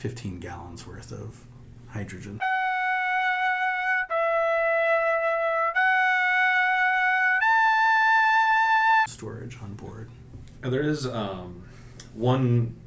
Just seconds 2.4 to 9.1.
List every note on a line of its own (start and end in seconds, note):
2.40 4.07 F#5
4.09 5.74 E5
5.74 7.40 F#5
7.40 9.06 A5